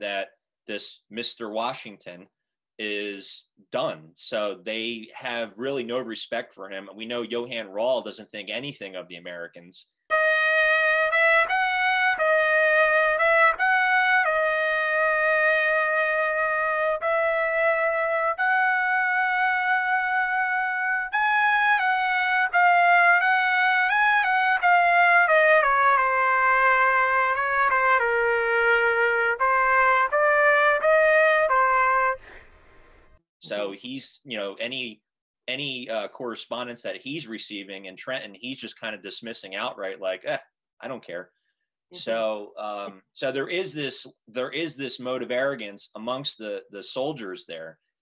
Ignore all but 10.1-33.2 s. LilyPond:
\new Staff \with { instrumentName = "trumpet" } { \time 4/4 \tempo 4 = 87 dis''4. e''8 fis''4 dis''4~ | dis''8 e''8 fis''4 dis''2~ | dis''2 e''2 | fis''1 |
gis''4 fis''4 f''4 fis''4 | gis''8 fis''8 f''4 dis''8 cis''8 c''4~ | c''4 cis''8 c''8 ais'2 | c''4 d''4 dis''4 c''4 | }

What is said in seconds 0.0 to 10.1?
that this Mr. Washington is done. So they have really no respect for him. We know Johann Rall doesn't think anything of the Americans.